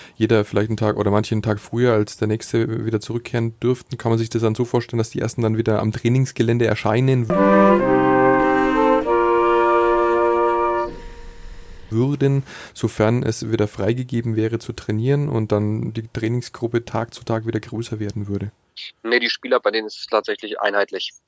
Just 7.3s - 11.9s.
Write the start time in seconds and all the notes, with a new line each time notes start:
7.30 G3 D4 B4 D5
7.48 D#4
7.66 F4
7.77 C3 D#4 G4 C5
8.42 C4
8.72 A4
9.02 A#3 F4 A#4 D5